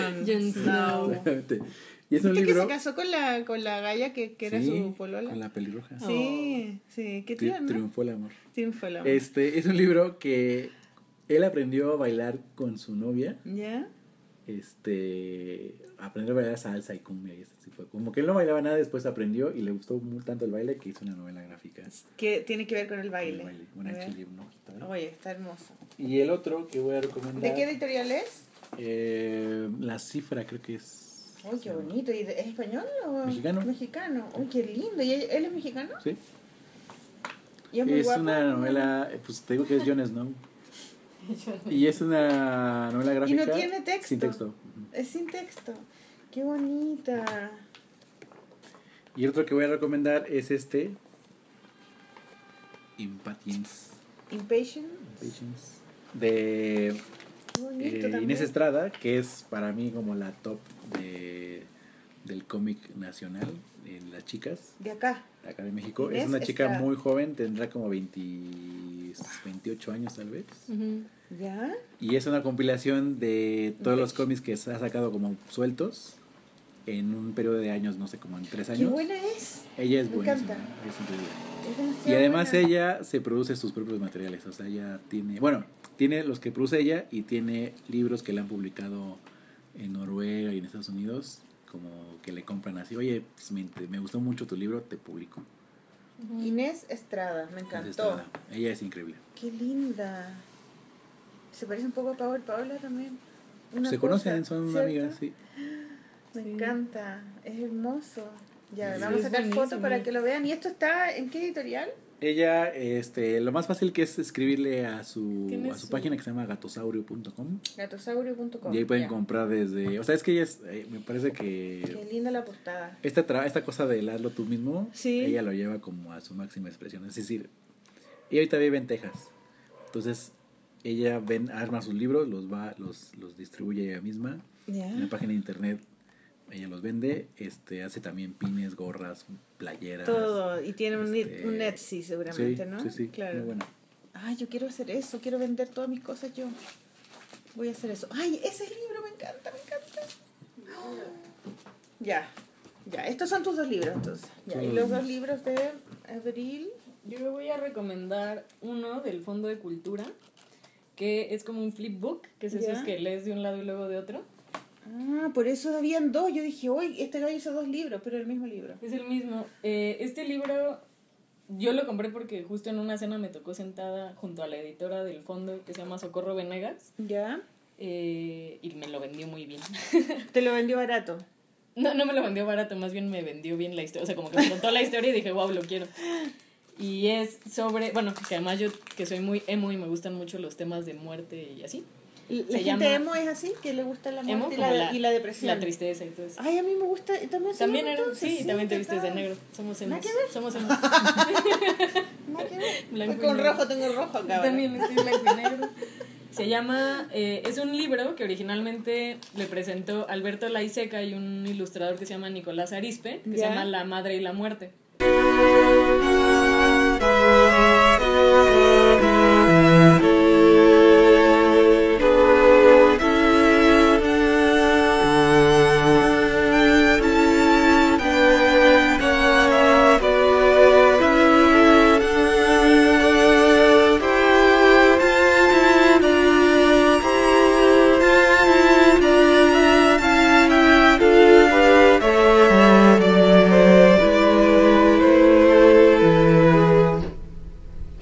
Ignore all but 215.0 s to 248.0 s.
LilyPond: <<
  \new Staff \with { instrumentName = "violin" } { \time 4/4 \tempo 4 = 60 b'4 fis''4 e''4 dis''4 | e''4 cis''2 b'4 | e''4 fis''2~ fis''8 g''8 | a''4 g''4 fis''8 e''8 d''4 |
e''4 fis''2 g''4 | a''4 ais''2 a''4 | ais''4 a''8 g''8 f''4 e''4 | d''2 c''4 b'4 | }
  \new Staff \with { instrumentName = "violin" } { \time 4/4 fis'2 b'8 cis''8 b'4~ | b'4 a'2 gis'4 | a'1~ | a'4 b'4 cis''4 b'4~ |
b'8 a'4. d''4 c''4~ | c''4 d''4 c''2 | d''8 e''8 f''8 e''8 a'8 b'8 cis''4 | d''8 c''8 b'4. a'4 gis'8 | }
  \new Staff \with { instrumentName = "viola" } { \time 4/4 dis'4 cis'4 gis'4 fis'4 | e'2. d'4 | e'4 d'2. | e'4 d'4 cis'4 fis'4 |
e'4 d'4 a'4 g'4 | f'2 g'4 f'4~ | f'4 e'4 f'8 g'8 a'4~ | a'4 e'2. | }
  \new Staff \with { instrumentName = "cello" } { \time 4/4 b4 ais4 gis4 b8 a8 | gis8 e8 a2 b4 | cis'4 d'4 d4 d'4 | cis'4 b4 ais4 b4 |
cis'4 d'2 e'4 | f'8 e'8 d'4 e'4 f'8 e'8 | d'4 cis'4 d'4 a8 g8 | fis4 gis4 a4 e4 | }
>>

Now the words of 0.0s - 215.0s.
Jon Snow. Y es un libro... que se casó con la, con la galla que, que era su polola? con la pelirroja. Sí, sí, qué tierno. Triunfó el amor. Triunfó el amor. Este, es un libro que él aprendió a bailar con su novia. ¿Ya? Este, aprendió a bailar salsa y cumbia y así fue. Como que él no bailaba nada, después aprendió y le gustó muy tanto el baile que hizo una novela gráfica. Que tiene que ver con el baile. Oye, está hermoso. Y el otro que voy a recomendar. ¿De qué editorial es? Eh, la cifra creo que es. Uy, qué bonito. ¿Y ¿Es español o mexicano? Mexicano. Uy, qué lindo. ¿Y él es mexicano? Sí. ¿Y es, muy es una novela, pues te digo que es Jon Snow. y es una novela gráfica. Y no tiene texto. Sin texto. Es sin texto. Qué bonita. Y otro que voy a recomendar es este. Impatience. Impatience. Impatience. De eh, Inés Estrada, que es para mí como la top de, del cómic nacional en las chicas. De acá. Acá de México. es una chica muy joven, tendrá como 20 28 años tal vez. ¿Ya? Y es una compilación de todos los cómics que se ha sacado como sueltos en un periodo de años, no sé, como en tres años. ¡Qué buena es! Ella es buena. Es increíble. y además ella se produce sus propios materiales, o sea, ella tiene, bueno, tiene los que produce ella y tiene libros que le han publicado en Noruega y en Estados Unidos, como que le compran así, oye, pues me, me gustó mucho tu libro, te publico. Inés Estrada, me encantó. Ella es increíble. Qué linda. Se parece un poco a Paola, Paola también. Se conocen, son amigas, sí. Me encanta, es hermoso. Ya, vamos a sacar fotos para que lo vean. ¿Y esto está en qué editorial? Ella, este, lo más fácil que es escribirle a su, a su, página que se llama gatosaurio.com. Gatosaurio.com. Y ahí pueden comprar desde, o sea, es que ella es, eh, me parece que... Qué linda la portada. Esta, esta cosa de hazlo tú mismo, ella lo lleva como a su máxima expresión. Es decir, ella ahorita vive en Texas. Entonces, ella ven, arma sus libros, los va, los, los distribuye ella misma. En la página de internet ella los vende, este, hace también pines, gorras, playeras. Todo, y tiene un, este, un Etsy seguramente, ¿no? Sí, sí, claro. Muy bueno. Ay, yo quiero hacer eso, quiero vender todas mis cosas yo. Voy a hacer eso. Ay, ese libro me encanta, me encanta. Ya, ya, estos son tus dos libros entonces. Ya, y los dos libros de Abril. Yo voy a recomendar uno del Fondo de Cultura, que es como un flipbook, que es eso que lees de un lado y luego de otro. Ah, por eso habían dos. Yo dije, uy, este gallo hizo dos libros, pero el mismo libro. Es el mismo. Eh, este libro yo lo compré porque justo en una cena me tocó sentada junto a la editora del fondo que se llama Socorro Venegas. Ya. Eh, y me lo vendió muy bien. ¿Te lo vendió barato? No, no me lo vendió barato, más bien me vendió bien la historia. O sea, como que me contó la historia y dije, wow, lo quiero. Y es sobre, bueno, que además yo que soy muy emo y me gustan mucho los temas de muerte y así. ¿La gente emo es así? ¿Que le gusta la muerte y, la, y, la, depresión? La tristeza y todo eso. Ay, a mí me gusta. ¿También, también sí, sí, también te vistes de negro. Somos emos. ¿Nada que ver? Somos emos. ¿Nada que ver? con rojo, tengo rojo acá. También estoy blanco y negro. Se llama, eh, es un libro que originalmente le presentó Alberto Laiseca y un ilustrador que se llama Nicolás Arispe, que se llama La Madre y la Muerte.